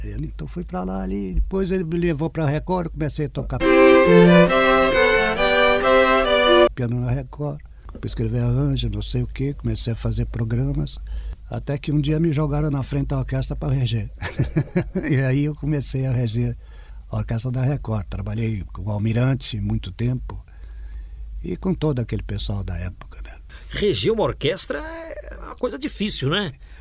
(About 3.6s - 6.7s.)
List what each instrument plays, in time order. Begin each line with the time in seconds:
3.60 cello C4, viola E4, violin G4 C5
4.03 cello F3, viola F4, violin A4
4.24 violin B4 D5
4.47 cello C4, viola G4, violin C5 E5
4.91 cello B3, viola A4, violin F#5
5.15 cello A3
5.35 cello B3, viola G4, violin D5 G5
5.81 cello C4, violin C5 E5
6.24 cello B3, violin D5
6.47 viola F4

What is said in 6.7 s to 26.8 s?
piano na Record, escrever arranjo, não sei o que, comecei a fazer programas. Até que um dia me jogaram na frente da orquestra para reger. e aí eu comecei a reger a orquestra da Record. Trabalhei com o Almirante muito tempo e com todo aquele pessoal da época. Né? Reger uma orquestra é uma coisa difícil, né?